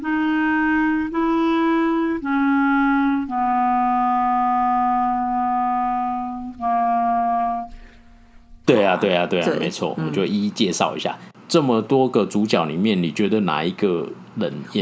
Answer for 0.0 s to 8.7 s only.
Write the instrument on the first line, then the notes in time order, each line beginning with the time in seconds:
clarinet
0.00 D#4
1.10 E4
2.20 C#4
3.26 B3
6.58 A#3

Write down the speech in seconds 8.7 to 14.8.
对啊，对啊，对啊，没错，我们就一一介绍一下。这么多个主角里面，你觉得哪一个人演？